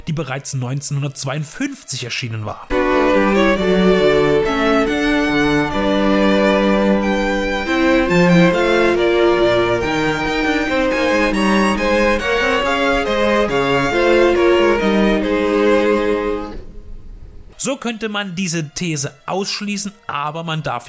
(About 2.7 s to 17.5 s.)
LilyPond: <<
  \new Staff \with { instrumentName = "violin" } { \time 4/4 \tempo 4 = 139 b'4. cis''8 d''2 | e''4 fis''2 d''4~ | d''2 g''2~ | g''8 a''8 g''8 f''4 d''4.~ |
d''8 g''2~ g''8 gis''4 | ais''4 gis''4 fis''4 f''4 | dis''4 f''2 cis''4 | dis''4 c''2. | }
  \new Staff \with { instrumentName = "violin" } { \time 4/4 fis'4 g'4 a'2~ | a'2. b'4~ | b'2.~ b'8 c''8~ | c''2~ c''8 ais'4.~ |
ais'2~ ais'8 c''4. | cis''4 c''4 cis''2 | c''4 cis''4 c''4 ais'4~ | ais'4 gis'2. | }
  \new Staff \with { instrumentName = "viola" } { \time 4/4 d'4. e'8 fis'2 | cis'4 d'2.~ | d'2.~ d'8 e'8~ | e'8 f'8 e'8 f'2~ f'8~ |
f'8 dis'2.~ dis'8~ | dis'2 ais'4 gis'4~ | gis'2 f'2 | dis'1 | }
  \new Staff \with { instrumentName = "cello" } { \time 4/4 b8 a8 g4 fis4 d4 | a4 d'4 d4 g4~ | g2.~ g8 c'8~ | c'8 f4 a4 ais4 ais,8~ |
ais,8 dis4 dis'8 d'8 c'8 ais8 gis8 | g4 gis4 ais8 c'8 cis'4 | gis4 cis4 a4 ais8 gis8 | g4 gis2. | }
>>